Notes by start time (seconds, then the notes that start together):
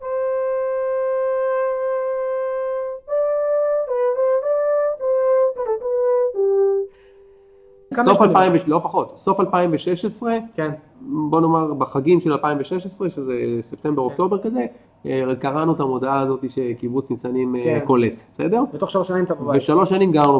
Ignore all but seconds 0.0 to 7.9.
0.00 C5
3.07 D5
3.87 B4
4.15 C5
4.42 D5
5.00 C5
5.56 B4
5.66 A4
5.80 B4
6.34 G4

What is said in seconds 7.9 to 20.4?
כמה סוף יש לנו? 2000, לא פחות, סוף 2016, כן, בוא נאמר בחגים של 2016, שזה ספטמבר-אוקטובר כזה, אה, קראנו את המודעה הזאת שקיבוץ ניצנים אה, כן. קולט, בסדר? בתוך שלוש שנים אתה בבית. ושלוש שנים גרנו